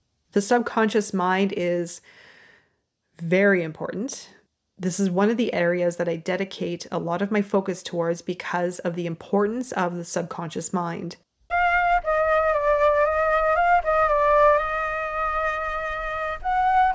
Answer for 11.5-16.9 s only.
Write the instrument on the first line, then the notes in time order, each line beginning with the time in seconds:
flute
11.50 F5
12.03 D#5
12.53 D5
13.05 D#5
13.55 F5
13.84 D#5
14.09 D5
14.58 D#5
16.42 F#5